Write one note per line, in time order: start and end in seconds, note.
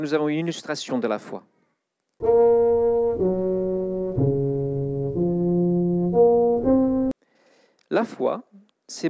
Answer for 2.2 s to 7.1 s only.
2.22 3.18 A#3
3.18 4.16 F#3
4.17 5.15 C#3
5.15 6.13 F3
6.13 6.62 A#3
6.64 7.11 C4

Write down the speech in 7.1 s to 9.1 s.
La foi, c'est